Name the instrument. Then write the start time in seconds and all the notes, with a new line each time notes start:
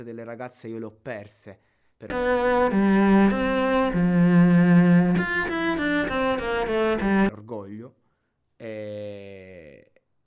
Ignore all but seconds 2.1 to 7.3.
cello
2.10 B3
2.71 G3
3.31 C4
3.93 F3
5.18 F4
5.48 E4
5.77 D4
6.08 C4
6.39 A#3
6.67 A3
7.01 G3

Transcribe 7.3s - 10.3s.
orgoglio e,